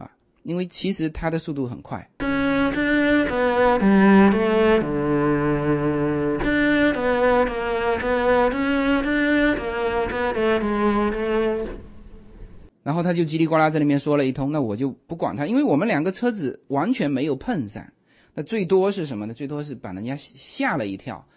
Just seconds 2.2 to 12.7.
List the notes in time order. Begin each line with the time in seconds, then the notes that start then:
2.20 C#4
2.74 D4
3.29 B3
3.80 G3
4.32 A3
4.81 D3
6.44 D4
6.94 B3
7.47 A#3
8.01 B3
8.52 C#4
9.03 D4
9.57 A#3
10.10 B3
10.34 A3
10.61 G#3
11.12 A3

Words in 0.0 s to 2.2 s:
因为其实他的速度很快。